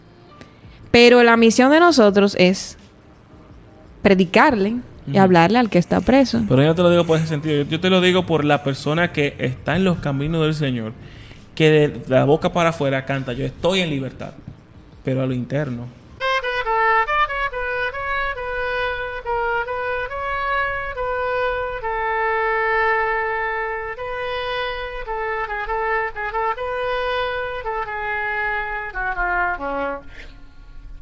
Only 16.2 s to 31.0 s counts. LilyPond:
\new Staff \with { instrumentName = "oboe" } { \time 4/4 \tempo 4 = 139 c''8 b'8 a'4 d''8 cis''8 b'4 | cis''4 b'2 ais'4 | b'4 cis''2 b'4~ | b'4 a'2.~ |
a'2 b'2~ | b'8 a'4 gis'8 a'4 gis'8 a'8 | b'2~ b'8 a'8 gis'4~ | gis'4. fis'8 f'4 cis'4 | }